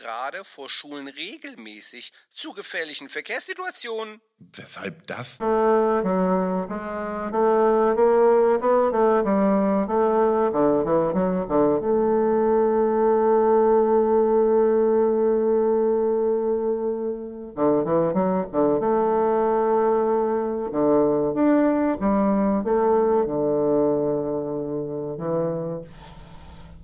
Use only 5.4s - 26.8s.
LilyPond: \new Staff \with { instrumentName = "bassoon" } { \time 4/4 \tempo 4 = 94 a4 fis4 gis4 a4 | ais4 b8 a8 g4 a4 | d8 e8 fis8 d8 a2~ | a1~ |
a2. d8 e8 | fis8 d8 a2. | d4 d'4 g4 a4 | d2. e4 | }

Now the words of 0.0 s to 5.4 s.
gerade vor Schulen regelmäßig zu gefährlichen Verkehrssituationen. Weshalb das